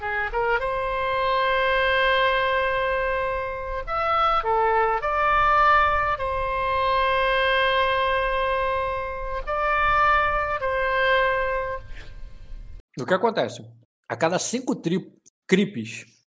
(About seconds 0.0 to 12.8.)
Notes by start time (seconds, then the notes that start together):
0.00 G#4
0.32 A#4
0.59 C5
3.87 E5
4.44 A4
5.01 D5
6.18 C5
9.46 D5
10.60 C5